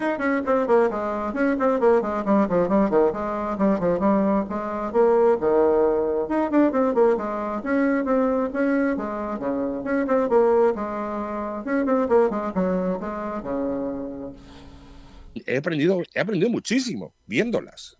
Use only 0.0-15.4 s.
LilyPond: \new Staff \with { instrumentName = "bassoon" } { \time 4/4 \tempo 4 = 134 dis'8 cis'8 c'8 ais8 gis4 cis'8 c'8 | ais8 gis8 g8 f8 g8 dis8 gis4 | g8 f8 g4 gis4 ais4 | dis2 dis'8 d'8 c'8 ais8 |
gis4 cis'4 c'4 cis'4 | gis4 cis4 cis'8 c'8 ais4 | gis2 cis'8 c'8 ais8 gis8 | fis4 gis4 cis2 | }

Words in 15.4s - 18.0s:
aprendido, he aprendido muchísimo viéndolas.